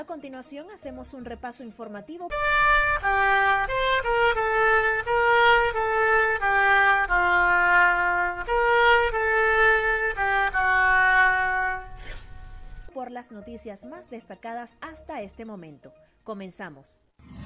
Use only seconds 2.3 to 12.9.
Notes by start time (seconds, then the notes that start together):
2.30 D5
3.02 G4
3.68 C5
4.03 A#4
4.35 A4
5.06 A#4
5.73 A4
6.40 G4
7.08 F4
8.47 A#4
9.12 A4
10.16 G4
10.53 F#4